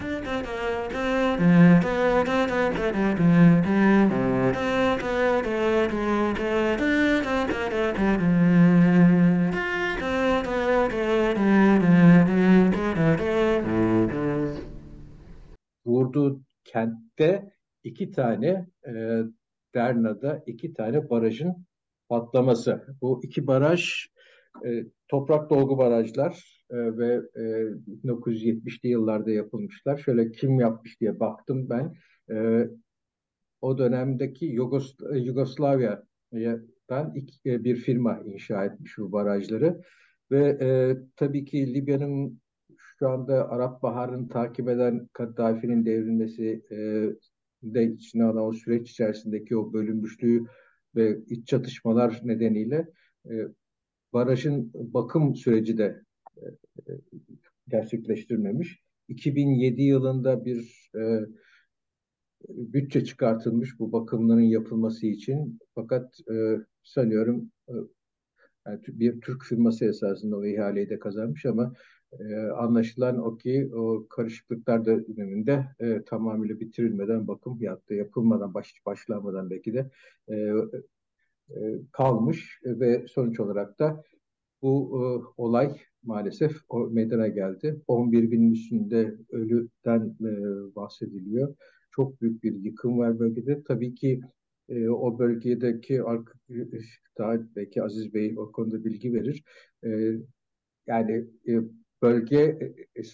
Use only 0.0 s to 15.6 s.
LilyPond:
\new Staff \with { instrumentName = "cello" } { \time 4/4 \tempo 4 = 132 d'8 c'8 ais4 c'4 f4 | b4 c'8 b8 a8 g8 f4 | g4 c4 c'4 b4 | a4 gis4 a4 d'4 |
c'8 ais8 a8 g8 f2~ | f4 f'4 c'4 b4 | a4 g4 f4 fis4 | gis8 e8 a4 a,4 d4 | }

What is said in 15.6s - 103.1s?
vurduğu kentte iki tane e, Derna'da iki tane barajın patlaması. Bu iki baraj e, toprak dolgu barajlar e, ve e, 1970'li yıllarda yapılmışlar. Şöyle kim yapmış diye baktım ben. E, o dönemdeki Yugos Yugoslavya'dan e, bir firma inşa etmiş bu barajları. Ve e, tabii ki Libya'nın şu anda Arap Baharı'nı takip eden Kaddafi'nin devrilmesi e, de içine alan o süreç içerisindeki o bölünmüşlüğü ve iç çatışmalar nedeniyle e, barajın bakım süreci de e, e gerçekleştirmemiş. 2007 yılında bir e, bütçe çıkartılmış bu bakımların yapılması için. Fakat e, sanıyorum e, bir Türk firması esasında o ihaleyi de kazanmış ama e, anlaşılan o ki o karışıklıklar döneminde e, tamamıyla bitirilmeden bakım yattı, yapılmadan, baş, başlamadan belki de e, e, kalmış ve sonuç olarak da bu e, olay maalesef o meydana geldi. 11 bin üstünde ölüden e, bahsediliyor. Çok büyük bir yıkım var bölgede. Tabii ki e, o bölgedeki daha belki Aziz Bey o konuda bilgi verir. E, yani e, bölge e,